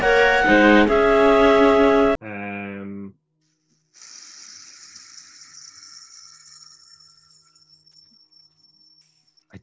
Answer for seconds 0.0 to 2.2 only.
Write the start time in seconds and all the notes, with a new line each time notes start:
0.00 A#3 A#4 C#5 F#5
0.44 G#3 D#4 C5
0.86 C#4 G#4 E5